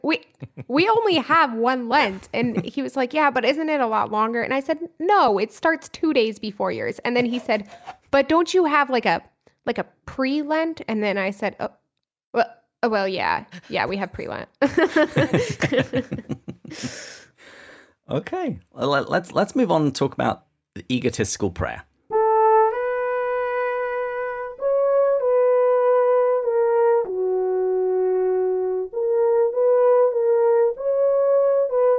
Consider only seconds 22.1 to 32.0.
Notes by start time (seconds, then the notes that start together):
22.10 A4
22.72 B4
24.59 C#5
25.20 B4
26.43 A#4
27.05 F#4
28.92 A#4
29.52 B4
30.11 A#4
30.76 C#5
31.69 B4